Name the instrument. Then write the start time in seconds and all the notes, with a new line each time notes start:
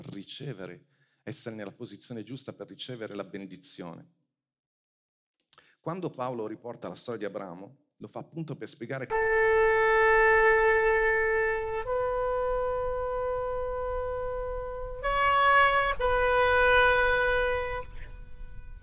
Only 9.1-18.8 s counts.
oboe
9.10 A4
11.85 B4
15.02 C#5
15.99 B4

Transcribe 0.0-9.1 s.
a ricevere, essere nella posizione giusta per ricevere la benedizione. Quando Paolo riporta la storia di Abramo, lo fa appunto per spiegare